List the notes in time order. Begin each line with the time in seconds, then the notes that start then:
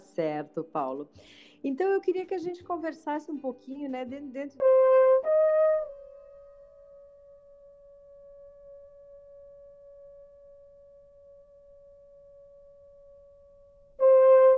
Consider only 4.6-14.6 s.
4.60 C5
5.23 D#5
5.85 C#5
13.99 C5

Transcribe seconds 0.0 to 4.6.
certo, Paulo. Então eu queria que a gente conversasse um pouquinho, né, dentro